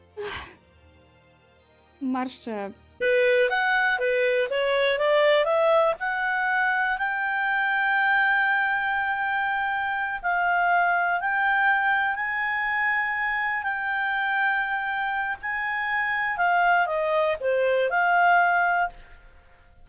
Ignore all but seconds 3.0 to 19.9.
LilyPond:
\new Staff \with { instrumentName = "clarinet" } { \time 4/4 \tempo 4 = 121 b'4 fis''4 b'4 cis''4 | d''4 e''4 fis''2 | g''1~ | g''2~ g''8 f''4.~ |
f''8 g''2 gis''4.~ | gis''4. g''2~ g''8~ | g''4 gis''2 f''4 | dis''4 c''4 f''2 | }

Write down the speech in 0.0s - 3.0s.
Marszczę